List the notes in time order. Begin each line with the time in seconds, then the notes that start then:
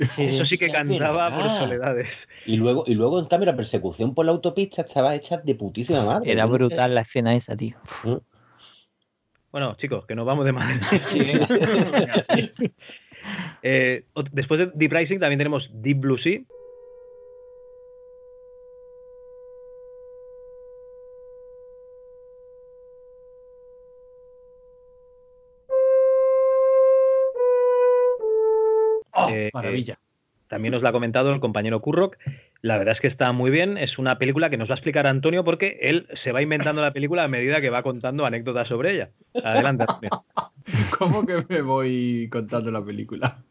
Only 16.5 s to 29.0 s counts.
16.50 B4
25.69 C5
27.34 B4
28.19 A4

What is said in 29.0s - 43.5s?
Oh, eh, maravilla. también nos la ha comentado el compañero Kurrock. La verdad es que está muy bien. Es una película que nos va a explicar Antonio porque él se va inventando la película a medida que va contando anécdotas sobre ella. Adelante, Antonio. ¿Cómo que me voy contando la película?